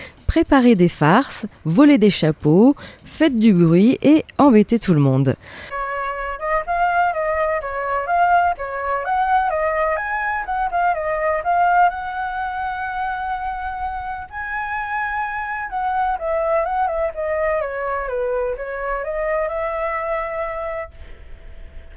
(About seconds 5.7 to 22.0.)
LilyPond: \new Staff \with { instrumentName = "flute" } { \time 4/4 \tempo 4 = 126 cis''4. dis''8 f''4 dis''4 | cis''4 f''4 cis''4 fis''4 | dis''4 gis''4 fis''8 f''8 dis''4 | f''4 fis''2.~ |
fis''2 gis''2~ | gis''4 fis''4 e''4 fis''8 e''8 | dis''4 cis''4 b'4 cis''4 | dis''4 e''2. | }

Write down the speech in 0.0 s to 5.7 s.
Préparez des farces, volez des chapeaux, faites du bruit et embêtez tout le monde.